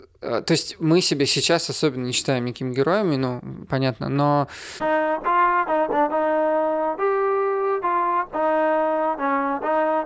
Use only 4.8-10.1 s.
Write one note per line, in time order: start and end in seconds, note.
4.80 5.20 D#4
5.25 5.67 F4
5.67 5.89 D#4
5.92 6.10 D4
6.10 6.97 D#4
6.97 7.82 G4
7.82 8.26 F4
8.33 9.18 D#4
9.18 9.61 C#4
9.62 10.06 D#4